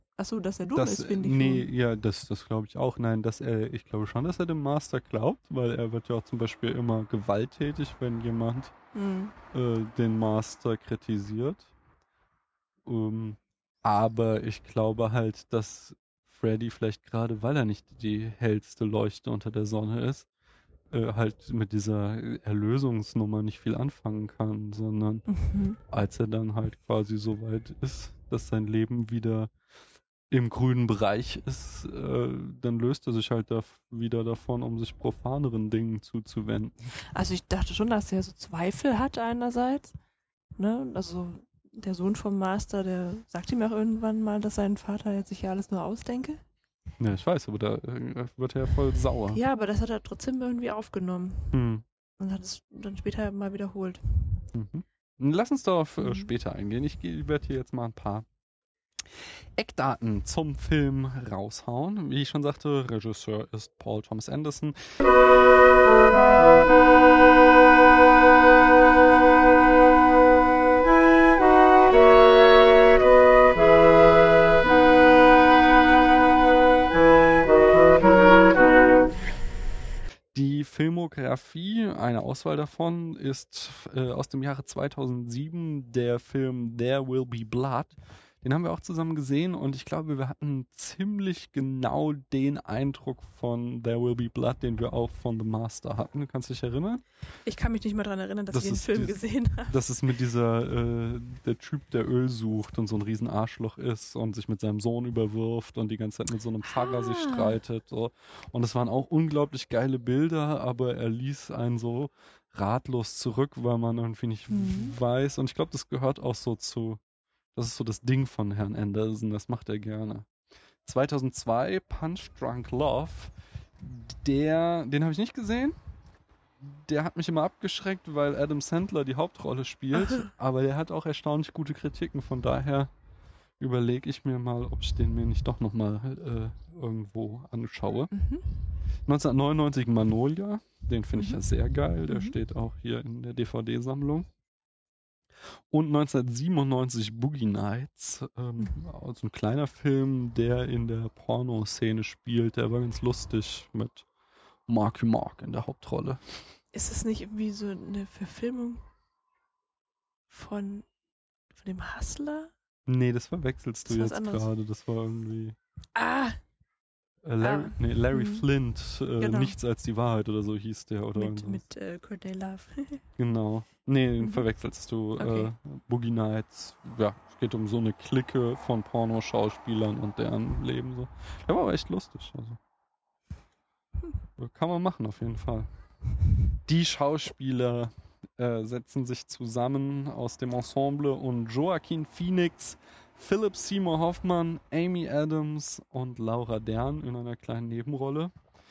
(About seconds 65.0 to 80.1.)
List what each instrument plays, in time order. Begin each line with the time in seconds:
65.00 bassoon B3, clarinet F#4, oboe B4, flute D#5
65.84 bassoon A3
66.11 bassoon G#3, clarinet B3, flute E5
66.37 bassoon E3
66.64 bassoon B3, clarinet D#4, flute F#5
70.84 clarinet E4, bassoon E4, flute G#5
71.37 bassoon D#4, clarinet F#4, flute F#5
71.91 bassoon A#3, oboe C#5, flute E5
72.98 bassoon B3, oboe B4, flute D#5
73.54 bassoon E3, clarinet G#4, flute E5
74.60 bassoon B3, clarinet D#4, flute F#5
76.90 bassoon E3, clarinet E4, flute G#5
77.44 bassoon D#3, clarinet F#4, flute D#5
77.72 bassoon E3
78.00 bassoon F#3, clarinet E4, oboe A#4, flute C#5
78.16 clarinet D#4
78.27 clarinet E4
78.54 bassoon B2, clarinet D#4, oboe F#4, flute B4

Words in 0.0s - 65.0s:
achso, dass er dumm das, ist, finde ich nee, schon. ja, das, das glaube ich auch. Nein, dass er, ich glaube schon, dass er dem Master glaubt, weil er wird ja auch zum Beispiel immer gewalttätig, wenn jemand Mhm. äh, den Master kritisiert. Ähm, aber ich glaube halt, dass Freddy vielleicht gerade, weil er nicht die hellste Leuchte unter der Sonne ist, äh, halt mit dieser Erlösungsnummer nicht viel anfangen kann, sondern Mhm. als er dann halt quasi so weit ist, dass sein Leben wieder im grünen Bereich ist, äh, dann löst er sich halt da wieder davon, um sich profaneren Dingen zuzuwenden. Also ich dachte schon, dass er so Zweifel hat einerseits. Ne? Also der Sohn vom Master, der sagt ihm auch irgendwann mal, dass sein Vater jetzt sich ja alles nur ausdenke. Ja, ich weiß, aber da äh, wird er ja voll sauer. Ja, aber das hat er trotzdem irgendwie aufgenommen Hm. und hat es dann später mal wiederholt. Mhm. Lass uns darauf äh, Mhm. später eingehen. Ich werde hier jetzt mal ein paar Eckdaten zum Film raushauen. Wie ich schon sagte, Regisseur ist Paul Thomas Anderson.